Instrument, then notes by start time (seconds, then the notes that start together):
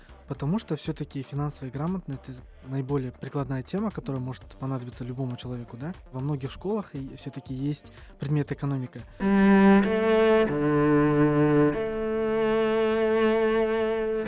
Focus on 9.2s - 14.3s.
cello
9.20 G3
9.84 A3
10.48 D3
11.73 A3